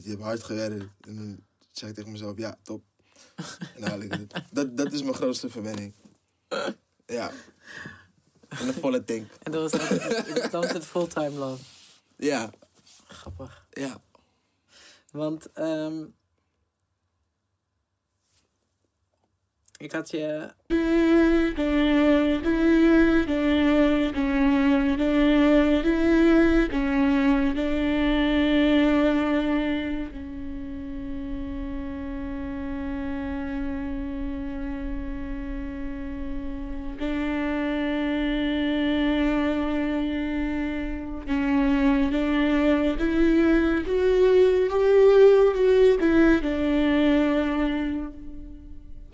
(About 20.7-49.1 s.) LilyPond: \new Staff \with { instrumentName = "viola" } { \time 4/4 \tempo 4 = 70 e'4 d'4 e'4 d'4 | cis'4 d'4 e'4 cis'4 | d'2. cis'4~ | cis'1~ |
cis'2. d'4~ | d'1 | cis'4 d'4 e'4 fis'4 | g'4 fis'8 e'8 d'2 | }